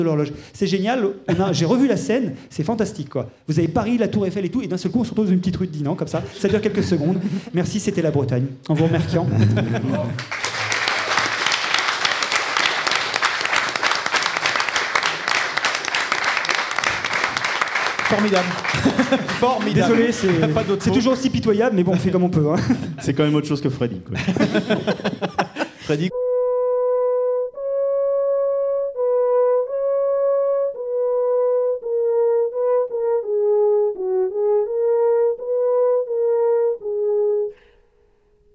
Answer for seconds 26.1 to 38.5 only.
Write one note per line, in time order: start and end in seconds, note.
26.10 27.53 B4
27.54 28.95 C#5
28.95 29.66 B4
29.66 30.73 C#5
30.74 31.81 B4
31.82 32.52 A#4
32.52 32.88 B4
32.90 33.22 A#4
33.22 33.94 G#4
33.95 34.30 F#4
34.30 34.66 G#4
34.66 35.37 A#4
35.38 36.06 B4
36.06 36.78 A#4
36.80 37.52 G#4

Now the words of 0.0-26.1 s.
de l'horloge. C'est génial, j'ai revu la scène, c'est fantastique. Vous avez Paris, la Tour Eiffel et tout, et d'un seul coup on se retrouve dans une petite rue de Dinan comme ça, ça dure quelques secondes. Merci, c'était la Bretagne. En vous remerciant. Formidable. Formidable. Désolé, c'est Pas d'autre c'est mot. toujours aussi pitoyable, mais bon, on fait comme on peut. hein. C'est quand même autre chose que Freddy. Quoi. Freddy,